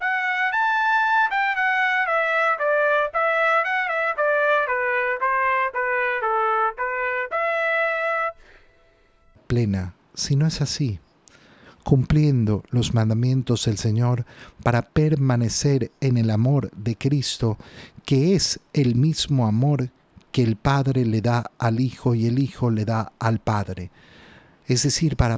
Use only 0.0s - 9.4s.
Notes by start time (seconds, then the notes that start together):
0.00 F#5
0.52 A5
1.30 G5
1.55 F#5
2.06 E5
2.58 D5
3.14 E5
3.64 F#5
3.88 E5
4.16 D5
4.67 B4
5.20 C5
5.73 B4
6.22 A4
6.77 B4
7.31 E5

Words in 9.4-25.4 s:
plena si no es así, cumpliendo los mandamientos del Señor para permanecer en el amor de Cristo, que es el mismo amor que el Padre le da al Hijo y el Hijo le da al Padre. Es decir, para